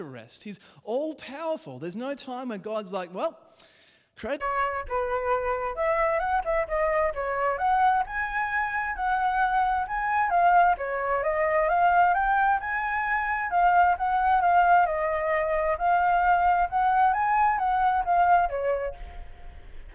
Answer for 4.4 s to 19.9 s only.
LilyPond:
\new Staff \with { instrumentName = "flute" } { \time 4/4 \tempo 4 = 132 cis''4 b'2 e''4 | fis''8 e''8 dis''4 cis''4 fis''4 | gis''2 fis''2 | gis''4 f''4 cis''4 dis''4 |
f''4 g''4 gis''2 | f''4 fis''4 f''4 dis''4~ | dis''4 f''2 fis''4 | gis''4 fis''4 f''4 cis''4 | }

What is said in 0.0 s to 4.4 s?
rest, He's all powerful. There's no time where God's like, well, create